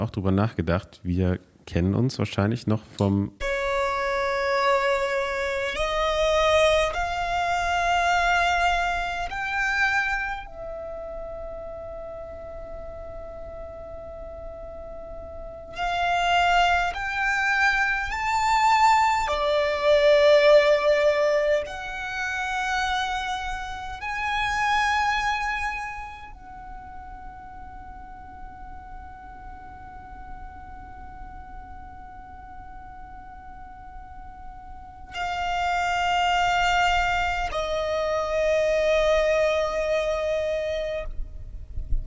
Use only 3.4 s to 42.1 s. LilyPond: \new Staff \with { instrumentName = "violin" } { \time 4/4 \tempo 4 = 51 cis''2 dis''4 f''4~ | f''4 g''4 e''2~ | e''2~ e''8 f''4 g''8~ | g''8 a''4 d''2 fis''8~ |
fis''4. gis''2 fis''8~ | fis''1~ | fis''2. f''4~ | f''4 dis''2. | }